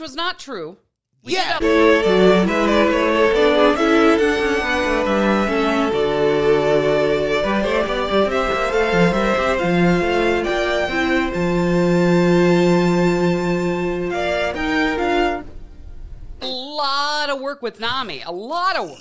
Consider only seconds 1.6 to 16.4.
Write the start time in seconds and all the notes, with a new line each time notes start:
1.60 A3 E4 A4 C#5
2.02 F#3 F#4 D5
2.42 G#3 E4 B4 E5
2.67 D5
2.87 A3 C#5
3.11 A4
3.31 B3 D4 D5
3.54 G#4
3.74 C#4 E4 A4 E5
4.18 D4 F#5
4.40 C#4
4.61 B3 B4
4.84 A3
5.05 G3 E5
5.47 A3 C#4 A4
5.91 D3 F#4 D5
7.43 G3 G4 B4
7.62 A3 C5
7.87 B3 D5
8.10 G3
8.25 C4 E5
8.31 C5
8.52 A#3
8.70 A3 A4 F5
8.92 F3
9.11 G3 A#4 E5
9.37 C4 G4
9.58 F3 F4 F5
10.00 A3
10.43 D5 G5
10.49 A#3
10.88 C4 E4 C5
11.32 F3 F4 A5
14.09 A#3 D5 F5
14.54 D#4 A#4 G5
14.96 D4 F4 F5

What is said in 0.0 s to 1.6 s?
was not true. We Yeah.